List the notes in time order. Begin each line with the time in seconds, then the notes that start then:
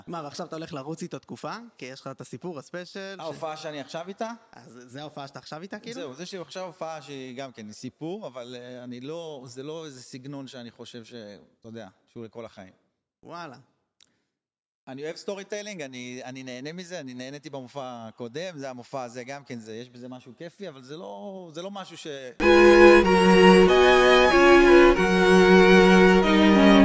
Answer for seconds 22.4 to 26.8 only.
22.40 G#3 F4 B4 G#5
23.02 F#3 F#4 A#4 A#5
23.66 B3 D#5 G#5
24.30 C#4 F4 C#5
24.66 B4
24.94 F#3 F#4 A#4 F#5
26.22 G3 D#4 D#5
26.54 C#4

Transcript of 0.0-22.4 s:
מה, ועכשיו אתה הולך לרוץ איתו תקופה? כי יש לך את הסיפור, ה special. ההופעה שאני עכשיו איתה, אז זה ההופעה שאתה עכשיו איתה, כאילו? זהו, יש לי עכשיו הופעה שהיא גם כן, סיפור, אבל אה, אני לא, זה לא איזה סגנון שאני חושב ש... אתה יודע, שהוא לכל החיים. וואלה. אני אוהב storytelling, אני, אני נהנה מזה, אני נהניתי במופע הקודם, זה המופע הזה גם כן, זה, יש בזה משהו כיפי, אבל זה לא, זה לא משהו ש...